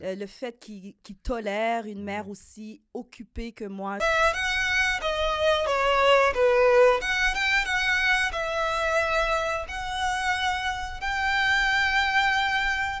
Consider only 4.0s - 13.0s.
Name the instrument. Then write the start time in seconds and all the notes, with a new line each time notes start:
violin
4.00 E5
4.33 F#5
5.01 D#5
5.66 C#5
6.34 B4
7.01 F#5
7.34 G5
7.65 F#5
8.32 E5
9.68 F#5
11.00 G5